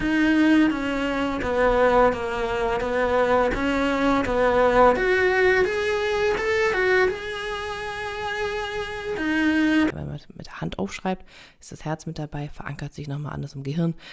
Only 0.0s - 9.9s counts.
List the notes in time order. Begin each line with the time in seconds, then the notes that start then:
0.00 D#4
0.70 C#4
1.42 B3
2.12 A#3
2.80 B3
3.54 C#4
4.25 B3
4.96 F#4
5.65 G#4
6.37 A4
6.73 F#4
7.08 G#4
9.17 D#4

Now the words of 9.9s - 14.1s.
Wenn man mit der Hand aufschreibt, ist das Herz mit dabei, verankert sich nochmal anders im Gehirn,